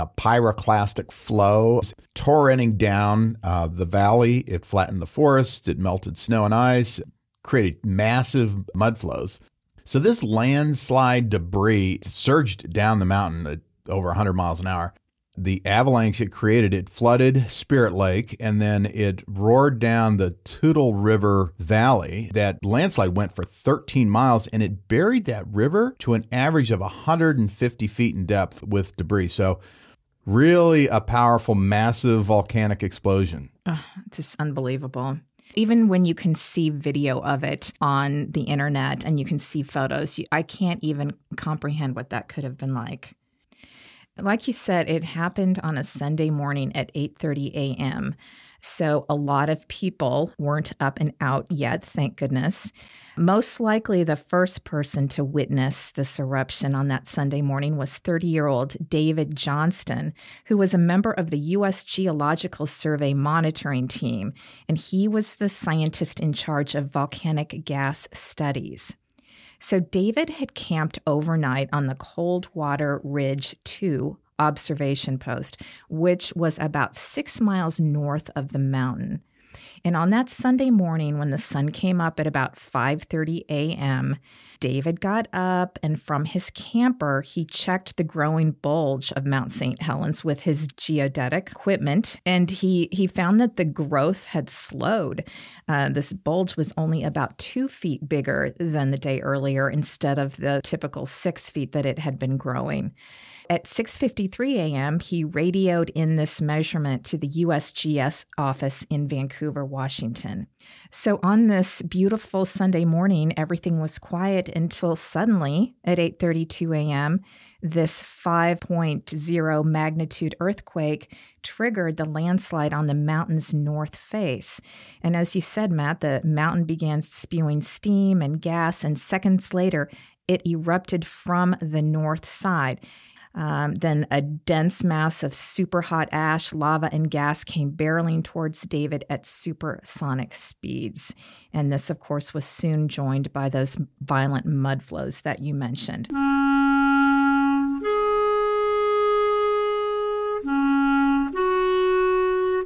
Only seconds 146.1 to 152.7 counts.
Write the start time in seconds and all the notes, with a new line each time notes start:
146.10 C#4
147.81 G#4
150.42 C#4
151.33 F#4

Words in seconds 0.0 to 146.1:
the pyroclastic flow torrenting down uh, the valley. It flattened the forest, it melted snow and ice, created massive mud flows. So this landslide debris surged down the mountain at over 100 miles an hour the avalanche it created, it flooded Spirit Lake and then it roared down the Toutle River Valley. That landslide went for 13 miles and it buried that river to an average of 150 feet in depth with debris. So, really a powerful, massive volcanic explosion. It's just unbelievable. Even when you can see video of it on the internet and you can see photos, I can't even comprehend what that could have been like. Like you said, it happened on a Sunday morning at 8:30 a.m. So a lot of people weren't up and out yet, thank goodness. Most likely the first person to witness this eruption on that Sunday morning was 30-year-old David Johnston, who was a member of the US Geological Survey monitoring team, and he was the scientist in charge of volcanic gas studies. So David had camped overnight on the Coldwater Ridge 2 observation post, which was about six miles north of the mountain. And on that Sunday morning when the sun came up at about 5:30 a.m., David got up and from his camper he checked the growing bulge of Mount St. Helens with his geodetic equipment and he he found that the growth had slowed. Uh, this bulge was only about two feet bigger than the day earlier instead of the typical six feet that it had been growing. At 6:53 a.m., he radioed in this measurement to the USGS office in Vancouver, Washington. So on this beautiful Sunday morning, everything was quiet until suddenly at 8:32 a.m., this 5.0 magnitude earthquake triggered the landslide on the mountain's north face. And as you said, Matt, the mountain began spewing steam and gas and seconds later it erupted from the north side. Um, then a dense mass of super hot ash, lava, and gas came barreling towards David at supersonic speeds. And this, of course, was soon joined by those violent mud flows that you mentioned.